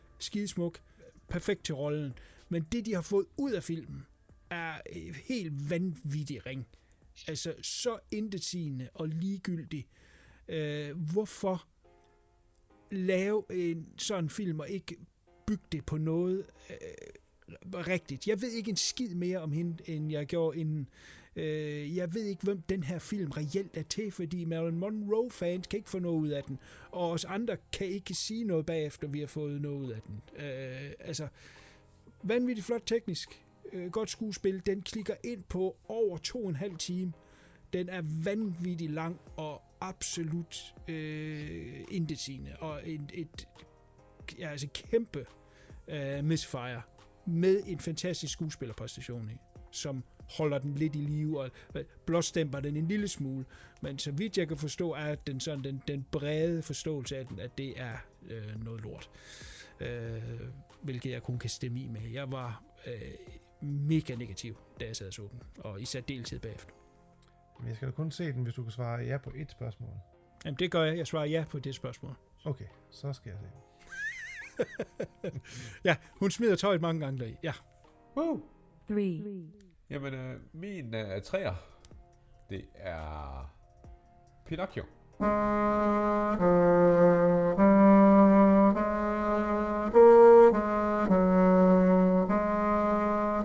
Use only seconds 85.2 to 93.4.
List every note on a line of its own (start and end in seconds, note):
85.20 86.38 G#3
86.38 87.55 F3
87.56 88.73 G3
88.73 89.91 G#3
89.92 90.51 A#3
90.51 91.08 G#3
91.08 92.25 F#3
92.28 93.44 G#3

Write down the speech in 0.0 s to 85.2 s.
skidesmuk. perfekt til rollen. Men det, de har fået ud af filmen, er helt vanvittig ring. Altså, så intetsigende og ligegyldig. Øh, hvorfor lave en sådan film og ikke bygge det på noget øh, rigtigt. Jeg ved ikke en skid mere om hende, end jeg gjorde inden. Øh, jeg ved ikke, hvem den her film reelt er til, fordi Marilyn Monroe-fans kan ikke få noget ud af den, og os andre kan ikke sige noget bagefter, vi har fået noget ud af den. Øh, altså, vanvittigt flot teknisk, øh, godt skuespil, den klikker ind på over to og en halv time. Den er vanvittigt lang og absolut øh, intetsigende, og et, et ja, altså kæmpe øh, misfire med en fantastisk skuespillerpræstation i, som holder den lidt i live og øh, blåstemper den en lille smule. Men så vidt jeg kan forstå, er den, sådan, den, den brede forståelse af den, at det er øh, noget lort. Øh, hvilket jeg kun kan stemme i med. Jeg var øh, mega negativ, da jeg sad og så den, og i deltid bagefter. Men jeg skal da kun se den, hvis du kan svare ja på et spørgsmål. Jamen det gør jeg. Jeg svarer ja på det spørgsmål. Okay, så skal jeg se den. Ja, hun smider tøjet mange gange deri. Ja. Woo! three, Jamen, øh, min øh, træer, det er Pinocchio.